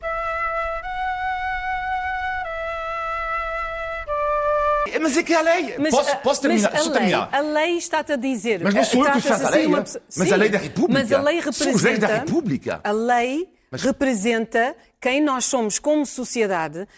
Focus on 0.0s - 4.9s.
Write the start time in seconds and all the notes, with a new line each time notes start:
0.01 E5
0.82 F#5
2.44 E5
4.06 D5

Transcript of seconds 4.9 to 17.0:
lei. Mas é que é a lei. Mas, posso, ah, posso terminar? mas a lei, terminar. a lei está-te a dizer. Mas não sou eu que faço a assim lei, uma pessoa- Mas Sim, a lei da República. Mas a lei São representa. os leis da República. A lei representa quem nós somos como sociedade.